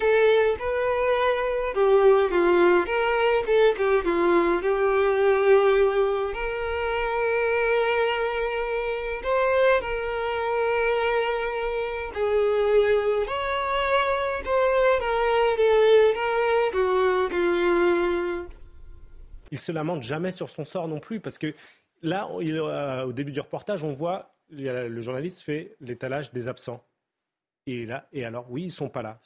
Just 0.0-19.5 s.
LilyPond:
\new Staff \with { instrumentName = "violin" } { \time 4/4 \tempo 4 = 104 a'4 b'2 g'4 | f'4 ais'4 a'8 g'8 f'4 | g'2. ais'4~ | ais'1 |
c''4 ais'2.~ | ais'4 gis'2 cis''4~ | cis''4 c''4 ais'4 a'4 | ais'4 fis'4 f'2 | }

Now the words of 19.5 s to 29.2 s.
Il se lamente jamais sur son sort non plus parce que là, il, euh, au début du reportage, on voit le journaliste fait l'étalage des absents. Et là, et alors, oui, ils sont pas là.